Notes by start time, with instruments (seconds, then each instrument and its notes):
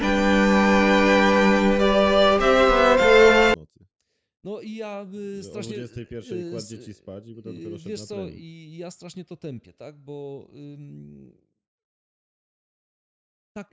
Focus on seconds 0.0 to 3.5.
0.00 cello G3, viola D4, violin B4 G5
1.79 viola G4, violin D5
2.39 cello C4, violin C5 E5
2.69 cello B3
2.97 cello A3, viola A4, violin F5